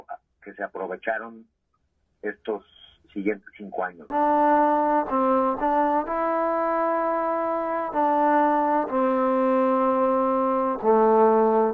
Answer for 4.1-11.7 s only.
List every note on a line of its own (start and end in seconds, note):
4.10 5.05 D4
5.09 5.57 C4
5.60 6.06 D4
6.06 7.92 E4
7.92 8.87 D4
8.88 10.78 C4
10.82 11.74 A3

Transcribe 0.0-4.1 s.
que se aprovecharon estos siguientes cinco años.